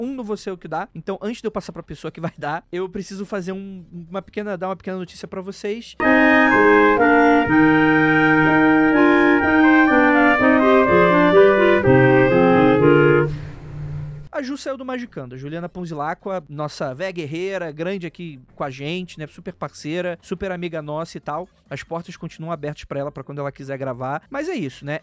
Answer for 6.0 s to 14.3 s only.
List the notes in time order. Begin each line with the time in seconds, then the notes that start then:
6.00 C4 D#4 D#5 G#5
6.50 G#3 C5
6.96 A#3 D4 A#4 F5
7.46 D#3 D#4 G5
8.46 D#4
8.91 D4 F4 G#5
9.39 D#4 G5
9.63 C5
9.86 B3 D4 D5
10.13 F5
10.39 C4 D#4 D#5
10.60 G4 C5
10.84 F3 G#4 D5
11.10 D4
11.31 G3 G4 B4
11.57 F4
11.82 C3 D#4 G4 C5
12.29 F3 C4 G#4
12.54 D#3
12.77 D3 F4 A#4